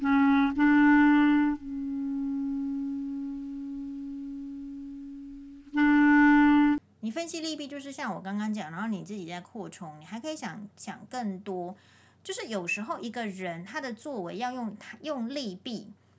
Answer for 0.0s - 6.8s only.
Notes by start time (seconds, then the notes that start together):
0.00 C#4
0.56 D4
1.57 C#4
5.74 D4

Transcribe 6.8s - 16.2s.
你分析利弊就是像我刚刚讲，然后你自己在扩充，你还可以想想更多。就是有时候一个人他的作为要用他用利弊